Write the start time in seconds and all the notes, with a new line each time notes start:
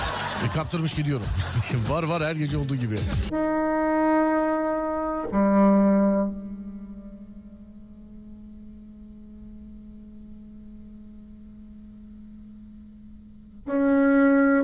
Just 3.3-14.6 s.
3.30 D#4
5.31 G3
6.29 G#3
13.65 C#4